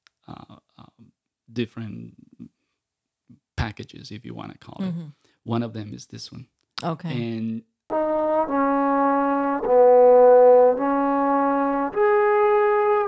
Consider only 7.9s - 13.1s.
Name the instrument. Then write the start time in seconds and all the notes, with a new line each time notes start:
trombone
7.90 D#4
8.47 C#4
9.64 B3
10.76 C#4
11.93 G#4